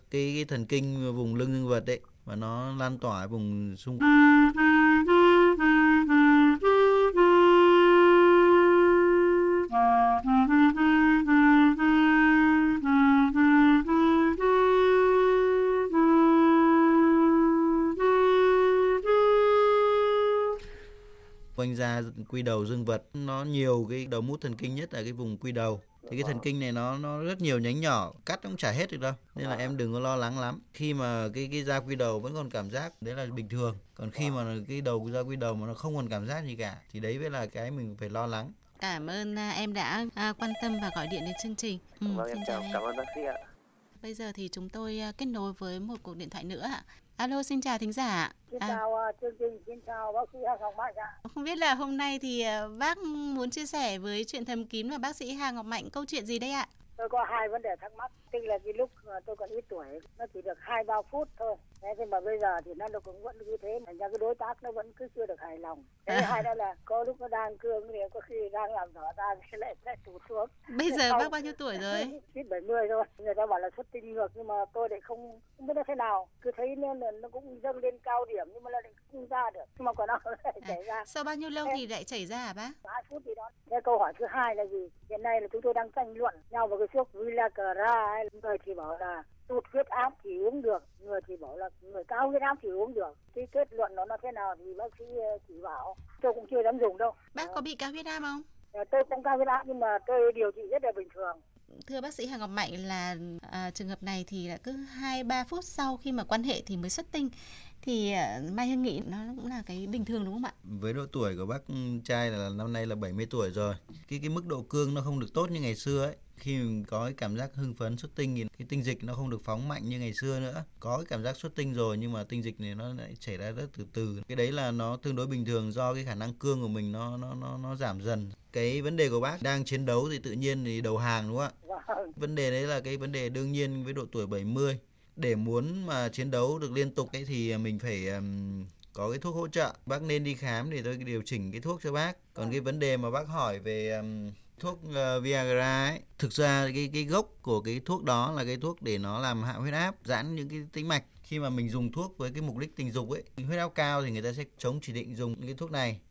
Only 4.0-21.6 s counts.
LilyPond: \new Staff \with { instrumentName = "clarinet" } { \time 4/4 \tempo 4 = 116 d'4 dis'4 f'4 dis'4 | d'4 g'4 f'2~ | f'2. ais4 | c'8 d'8 dis'4 d'4 dis'4~ |
dis'4 cis'4 d'4 e'4 | fis'2. e'4~ | e'2. fis'4~ | fis'4 gis'2. | }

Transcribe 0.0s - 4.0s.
Cái, cái thần kinh vùng lưng dương vật ấy và nó lan tỏa vùng xung